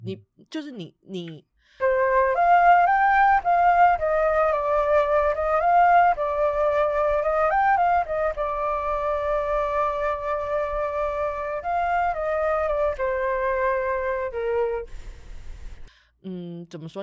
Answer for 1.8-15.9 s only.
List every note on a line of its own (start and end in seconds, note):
1.80 2.35 C5
2.35 2.86 F5
2.86 3.40 G5
3.43 3.98 F5
3.98 4.52 D#5
4.52 5.34 D5
5.34 5.60 D#5
5.60 6.14 F5
6.16 7.22 D5
7.22 7.50 D#5
7.50 7.77 G5
7.77 8.04 F5
8.06 8.33 D#5
8.35 11.62 D5
11.62 12.14 F5
12.14 12.67 D#5
12.67 12.95 D5
12.98 14.32 C5
14.32 14.86 A#4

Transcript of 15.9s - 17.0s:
嗯，怎么说？